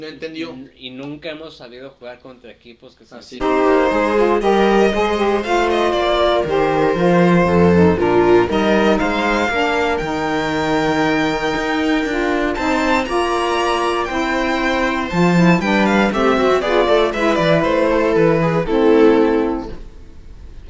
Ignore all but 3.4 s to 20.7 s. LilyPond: <<
  \new Staff \with { instrumentName = "violin" } { \time 4/4 \tempo 4 = 118 c''2 dis''2 | f''8 dis''8 d''4 c''2~ | c''4 ais'4 dis''4 f''4~ | f''4 g''2.~ |
g''2 a''4 ais''4~ | ais''4 g''2 a''4 | g''8 f''8 e''4 d''4 e''8 d''8 | c''4 b'4 a'2 | }
  \new Staff \with { instrumentName = "viola" } { \time 4/4 g'4 gis'4 ais'4 c''4~ | c''4. ais'2~ ais'8 | a'4 f'4 ais'4 c''4 | ais'1~ |
ais'2 c''4 d''4~ | d''4 c''2. | b'4 g'8 fis'8 gis'8 a'8 b'4~ | b'8 a'4 gis'8 e'2 | }
  \new Staff \with { instrumentName = "saxophone" } { \time 4/4 dis'4. f'8 g'4 gis'8 g'8 | f'2 g'4 f'4~ | f'8 dis'8 d'4 dis'2 | d'4 dis'2.~ |
dis'4 f'4 dis'4 f'4~ | f'4 e'2 f'8 e'8 | d'4 c'4 f'4 e'4~ | e'2 c'2 | }
  \new Staff \with { instrumentName = "cello" } { \time 4/4 c'8 ais8 gis4 g4 gis4 | a4 ais4 dis4 f4 | f,4 ais,4 g4 gis4 | ais4 dis2. |
dis'4 d'4 c'4 ais4~ | ais4 c'2 f4 | g4 a8 c'8 b8 a8 gis8 e8 | a4 e4 a2 | }
>>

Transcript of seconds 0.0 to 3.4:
No entendió. Y nunca hemos sabido jugar contra equipos que se